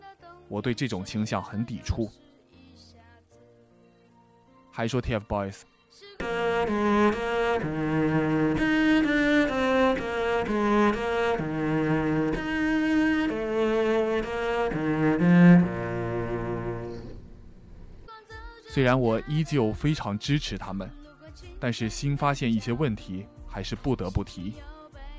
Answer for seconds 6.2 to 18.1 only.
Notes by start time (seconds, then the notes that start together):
6.20 A#3
6.67 G#3
7.13 A#3
7.62 D#3
8.58 D#4
9.03 D4
9.48 C4
9.98 A#3
10.47 G#3
10.94 A#3
11.38 D#3
12.35 D#4
13.29 A3
14.23 A#3
14.73 D#3
15.19 F3
15.63 A#2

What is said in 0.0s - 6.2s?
我对这种倾向很抵触。还说 TFBOYS，